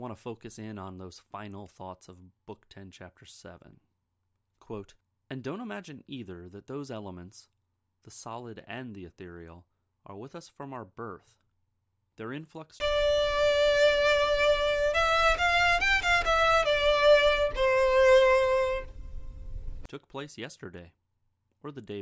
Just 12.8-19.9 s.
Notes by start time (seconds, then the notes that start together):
12.80 D5
14.93 E5
15.37 F5
15.80 G5
16.02 F5
16.25 E5
16.65 D5
17.55 C5